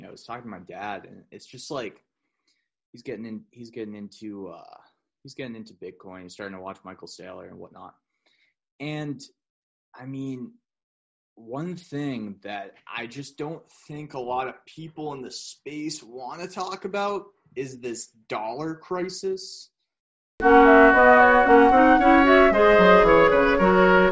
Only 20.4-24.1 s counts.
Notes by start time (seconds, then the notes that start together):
20.40 A#3 C#4 F#4 F#5
20.66 E5
20.92 B3 D#5
21.20 C#5
21.44 A#3 C#4 F#5
21.70 C4 D#4
21.99 C#4 E4 C#5
22.23 F#4 E5
22.51 G#3 G#4 C5 D#5
22.78 F#3
23.02 E3 C#5
23.30 C#3 B4
23.58 F#3 F#4 A#4